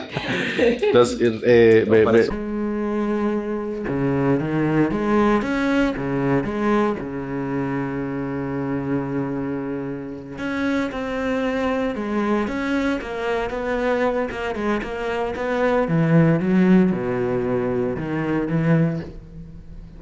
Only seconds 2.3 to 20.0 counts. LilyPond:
\new Staff \with { instrumentName = "cello" } { \time 4/4 \tempo 4 = 115 gis2. cis4 | dis4 gis4 cis'4 cis4 | gis4 cis2.~ | cis2.~ cis8 cis'8~ |
cis'8 c'2 gis4 cis'8~ | cis'8 ais4 b4. ais8 gis8 | ais4 b4 e4 fis4 | b,2 dis4 e4 | }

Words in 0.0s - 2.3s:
Entonces, eh,